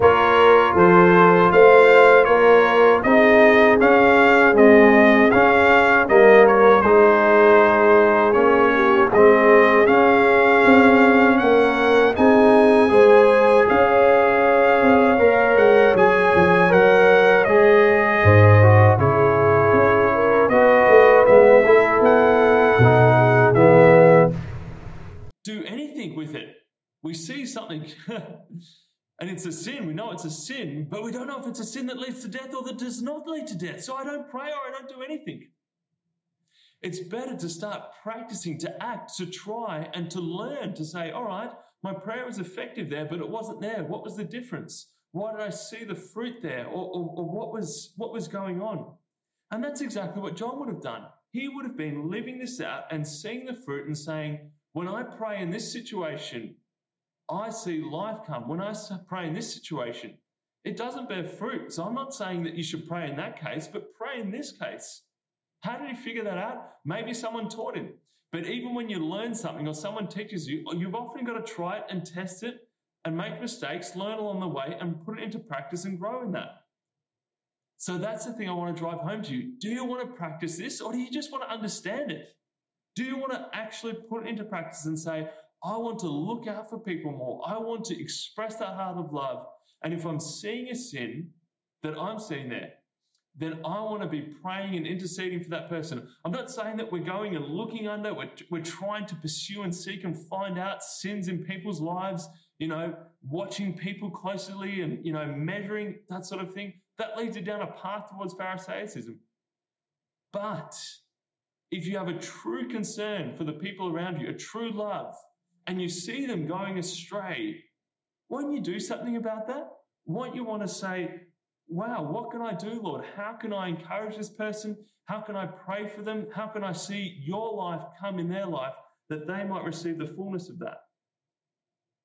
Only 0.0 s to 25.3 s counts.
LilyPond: <<
  \new Staff \with { instrumentName = "trumpet" } { \time 4/4 \tempo 4 = 79 cis''4 c''4 f''4 cis''4 | dis''4 f''4 dis''4 f''4 | dis''8 cis''8 c''2 cis''4 | dis''4 f''2 fis''4 |
gis''2 f''2~ | f''8 fis''8 gis''4 fis''4 dis''4~ | dis''4 cis''2 dis''4 | e''4 fis''2 e''4 | }
  \new Staff \with { instrumentName = "horn" } { \time 4/4 ais'4 a'4 c''4 ais'4 | gis'1 | ais'4 gis'2~ gis'8 g'8 | gis'2. ais'4 |
gis'4 c''4 cis''2~ | cis''1 | c''4 gis'4. ais'8 b'4~ | b'8 a'2 gis'4. | }
  \new Staff \with { instrumentName = "trombone" } { \time 4/4 f'1 | dis'4 cis'4 gis4 cis'4 | ais4 dis'2 cis'4 | c'4 cis'2. |
dis'4 gis'2. | ais'4 gis'4 ais'4 gis'4~ | gis'8 fis'8 e'2 fis'4 | b8 e'4. dis'4 b4 | }
  \new Staff \with { instrumentName = "tuba" } { \time 4/4 ais4 f4 a4 ais4 | c'4 cis'4 c'4 cis'4 | g4 gis2 ais4 | gis4 cis'4 c'4 ais4 |
c'4 gis4 cis'4. c'8 | ais8 gis8 fis8 f8 fis4 gis4 | gis,4 cis4 cis'4 b8 a8 | gis8 a8 b4 b,4 e4 | }
>>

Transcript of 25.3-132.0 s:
do anything with it. We see something and it's a sin. We know it's a sin, but we don't know if it's a sin that leads to death or that does not lead to death. So I don't pray or I don't do anything. It's better to start practicing, to act, to try, and to learn to say, all right, my prayer was effective there, but it wasn't there. What was the difference? Why did I see the fruit there? Or, or, or what, was, what was going on? And that's exactly what John would have done. He would have been living this out and seeing the fruit and saying, when I pray in this situation, I see life come. When I pray in this situation, it doesn't bear fruit. So I'm not saying that you should pray in that case, but pray in this case. How did he figure that out? Maybe someone taught him. But even when you learn something or someone teaches you, you've often got to try it and test it and make mistakes, learn along the way, and put it into practice and grow in that. So that's the thing I want to drive home to you. Do you want to practice this or do you just want to understand it? Do you want to actually put it into practice and say, I want to look out for people more. I want to express that heart of love. And if I'm seeing a sin that I'm seeing there, then I want to be praying and interceding for that person. I'm not saying that we're going and looking under, we're, we're trying to pursue and seek and find out sins in people's lives, you know, watching people closely and, you know, measuring that sort of thing. That leads you down a path towards Pharisaism. But if you have a true concern for the people around you, a true love, and you see them going astray, won't you do something about that? Won't you want to say, wow, what can I do, Lord? How can I encourage this person? How can I pray for them? How can I see your life come in their life that they might receive the fullness of that?